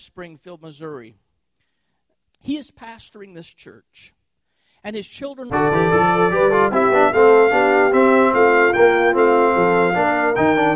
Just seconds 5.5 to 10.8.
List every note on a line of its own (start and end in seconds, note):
5.50 5.70 D3
5.50 5.72 F#4
5.50 6.33 A4
5.50 6.73 D5
5.71 5.91 E3
5.71 5.90 G4
5.90 6.31 F3
5.90 6.30 A4
6.30 6.70 G3
6.30 6.51 G4
6.30 6.49 B4
6.49 6.72 F4
6.49 6.70 A4
6.70 6.90 C4
6.70 6.92 E4
6.70 7.11 G4
6.70 7.13 E5
6.90 7.10 B3
6.90 7.13 D4
7.12 7.52 A3
7.12 7.50 C4
7.12 7.51 A4
7.12 7.92 F5
7.50 7.92 B3
7.50 7.91 D4
7.50 8.32 G4
7.92 8.73 C4
7.92 8.33 C4
7.92 8.33 E5
8.33 8.74 A3
8.33 9.53 F4
8.33 8.73 F5
8.73 9.12 A#3
8.73 9.14 A#3
8.73 9.14 G5
9.12 9.55 A3
9.12 9.93 C4
9.12 10.35 F5
9.53 9.95 F3
9.53 9.94 A4
9.94 10.36 A#3
9.94 10.34 D4
9.94 10.75 A#4
10.35 10.75 D#3
10.35 10.56 D#4
10.35 10.75 G5
10.56 10.75 D4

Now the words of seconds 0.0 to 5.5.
Springfield, Missouri. He is pastoring this church, and his children